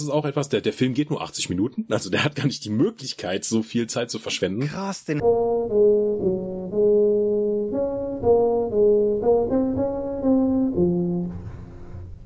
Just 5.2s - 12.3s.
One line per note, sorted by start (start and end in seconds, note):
5.20 5.68 A#3
5.68 6.19 G#3
6.21 6.71 F#3
6.71 7.71 G#3
7.71 8.22 C#4
8.22 8.70 A#3
8.70 9.21 G#3
9.22 9.47 A#3
9.49 9.75 C4
9.76 10.22 C#4
10.22 10.72 C4
10.75 11.25 F3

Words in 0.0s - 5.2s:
ist auch etwas, der, der Film geht nur 80 Minuten, also der hat gar nicht die Möglichkeit, so viel Zeit zu verschwenden. Krass, den